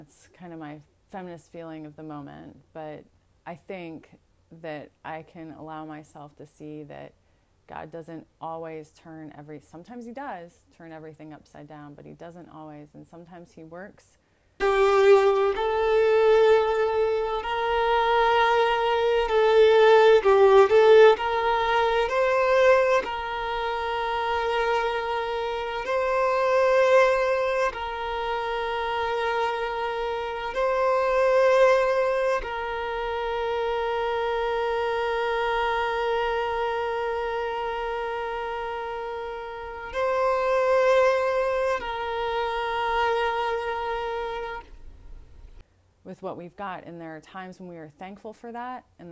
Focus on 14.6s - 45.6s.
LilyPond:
\new Staff \with { instrumentName = "violin" } { \time 4/4 \tempo 4 = 64 g'4 a'2 ais'4~ | ais'4 a'4 g'8 a'8 ais'4 | c''4 ais'2. | c''2 ais'2~ |
ais'4 c''2 ais'4~ | ais'1~ | ais'2. c''4~ | c''4 ais'2. | }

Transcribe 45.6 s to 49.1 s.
with what we've got and there are times when we are thankful for that and